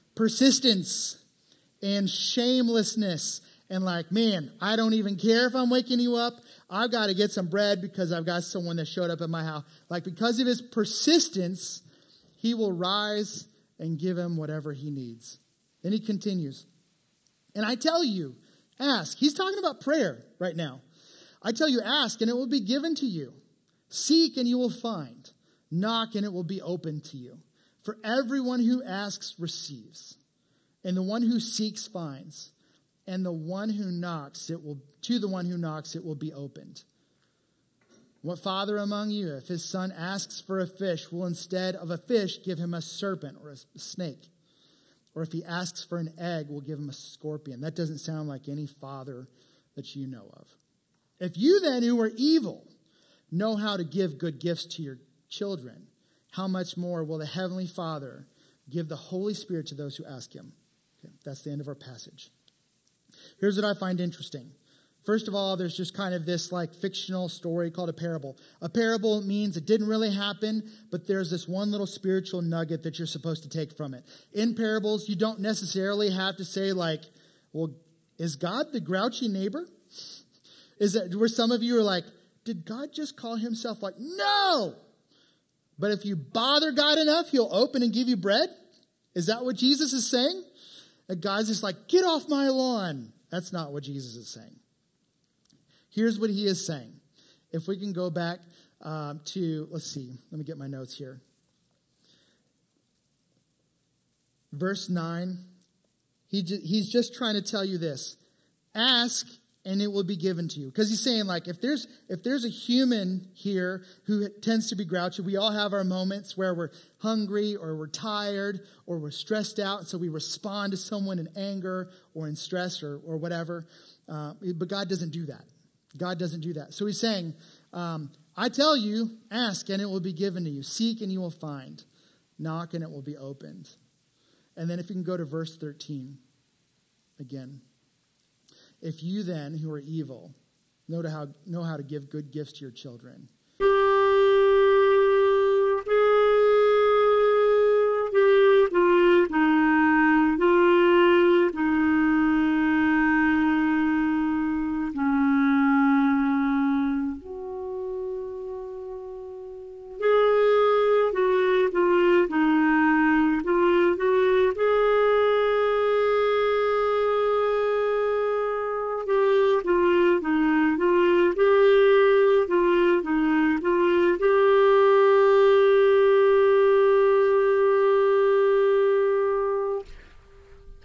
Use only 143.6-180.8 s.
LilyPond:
\new Staff \with { instrumentName = "clarinet" } { \time 4/4 \tempo 4 = 53 g'2 gis'2 | g'8 f'8 dis'4 f'4 dis'4~ | dis'2 cis'2 | fis'2~ fis'8 gis'4 fis'8 |
f'8 dis'4 f'8 fis'8 gis'4.~ | gis'2~ gis'8 g'8 f'8 dis'8 | f'8 g'4 f'8 dis'8 f'8 g'4~ | g'1 | }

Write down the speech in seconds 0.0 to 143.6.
Persistence and shamelessness and like, man, I don't even care if I'm waking you up. I've got to get some bread because I've got someone that showed up at my house. Like, because of his persistence, he will rise and give him whatever he needs. Then he continues. And I tell you, Ask. He's talking about prayer right now. I tell you, ask and it will be given to you. Seek and you will find. Knock and it will be open to you. For everyone who asks receives, and the one who seeks finds, and the one who knocks, it will to the one who knocks it will be opened. What father among you, if his son asks for a fish, will instead of a fish give him a serpent or a snake? Or if he asks for an egg, we'll give him a scorpion. That doesn't sound like any father that you know of. If you then, who are evil, know how to give good gifts to your children, how much more will the Heavenly Father give the Holy Spirit to those who ask Him? Okay, that's the end of our passage. Here's what I find interesting First of all, there's just kind of this like fictional story called a parable. A parable means it didn't really happen, but there's this one little spiritual nugget that you're supposed to take from it. In parables, you don't necessarily have to say like, well, is God the grouchy neighbor? Is it where some of you are like, did God just call himself like, no! But if you bother God enough, he'll open and give you bread? Is that what Jesus is saying? That God's just like, get off my lawn. That's not what Jesus is saying. Here's what he is saying. If we can go back um, to, let's see, let me get my notes here. Verse 9, he he's just trying to tell you this. Ask and it will be given to you. Because he's saying like if there's if there's a human here who tends to be grouchy we all have our moments where we're hungry or we're tired or we're stressed out. So we respond to someone in anger or in stress or, or whatever. Uh, but god doesn't do that God doesn't do that. So he's saying, um, I tell you, ask and it will be given to you. Seek and you will find. Knock and it will be opened. And then if you can go to verse 13 again. If you then, who are evil, know how, know how to give good gifts to your children,